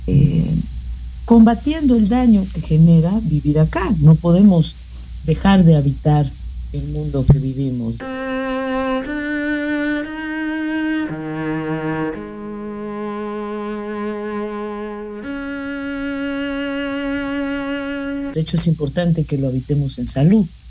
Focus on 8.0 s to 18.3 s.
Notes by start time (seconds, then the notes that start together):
8.00 C4
9.05 D4
10.04 D#4
11.09 D#3
12.14 G#3
15.23 C#4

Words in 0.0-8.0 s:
combatiendo el daño que genera vivir acá. No podemos dejar de habitar el mundo que vivimos.